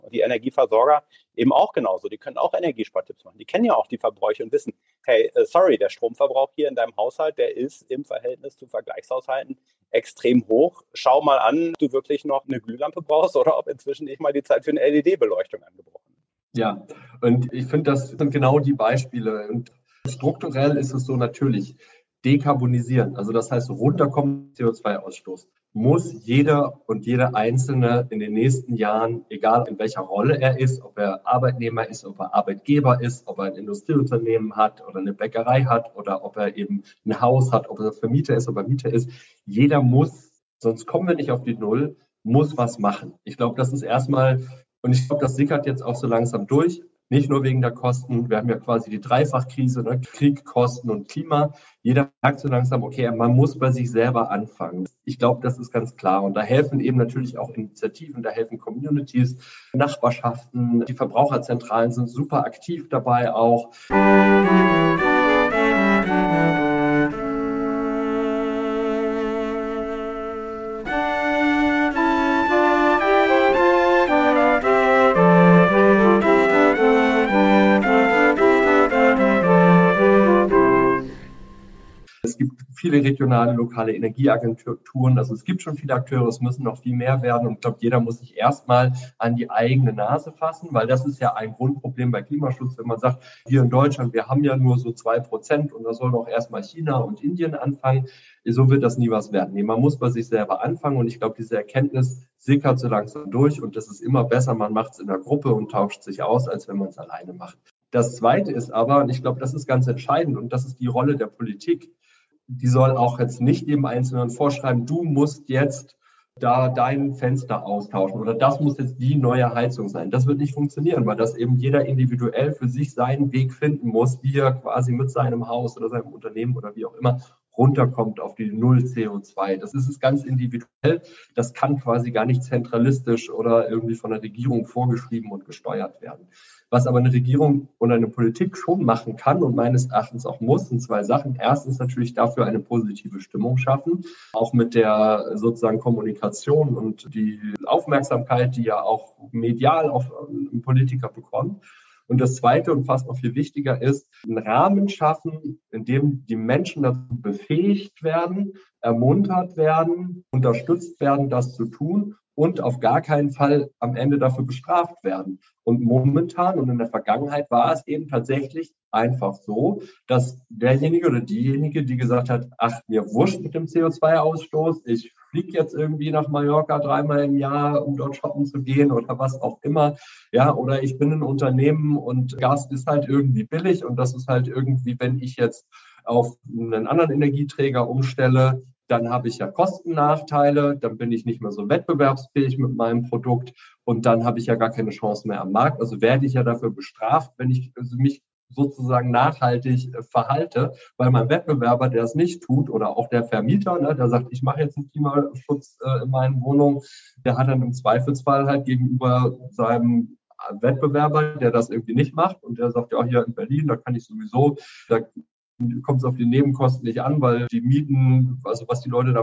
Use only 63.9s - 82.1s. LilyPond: <<
  \new Staff \with { instrumentName = "trumpet" } { \time 4/4 \tempo 4 = 112 b'4 cis''4 d''4 e''4 | fis''2 e''2~ | e''1~ | e''4 fis''2 a''4~ |
a''4 g''4 a''4 g''8 f''8 | e''4 d''2 e''4 | fis''4 g''4 f''4 e''4 | f''8 e''8 d''2 c''4 | }
  \new Staff \with { instrumentName = "saxophone" } { \time 4/4 g'2 fis'8 gis'8 a'4~ | a'1~ | a'1~ | a'1 |
d''4. c''4. d''4 | c''2 b'8 a'8 g'4 | a'4 b'4 a'4 g'4 | c''2 b'4 g'4 | }
  \new Staff \with { instrumentName = "saxophone" } { \time 4/4 d'4 e'4 d'4 cis'4 | d'2 cis'2~ | cis'1~ | cis'4 d'2 e'4 |
f'4 g'4 f'4 d'4 | g'4 a'4 g'8 f'8 e'8 d'8 | c'4 d'4 c'8 d'8 e'8 d'8 | c'4 a'4 g'8 f'8 e'4 | }
  \new Staff \with { instrumentName = "cello" } { \time 4/4 g4 fis8 e8 b4 a8 g8 | fis8 e8 d4 a2~ | a1~ | a4 d'2 cis'4 |
d'4 e'4 f'4 b4 | c'4 f4 g4 c'8 b8 | a4 g4 a8 b8 c'8 b8 | a8 g8 f4 g4 c4 | }
>>